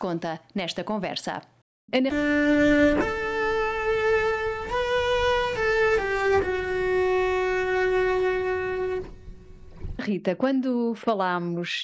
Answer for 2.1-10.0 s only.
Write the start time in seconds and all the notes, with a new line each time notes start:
2.10 D4
3.00 A4
4.70 B4
5.56 A4
5.98 G4
6.42 F#4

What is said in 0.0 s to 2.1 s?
conta nesta conversa. Ana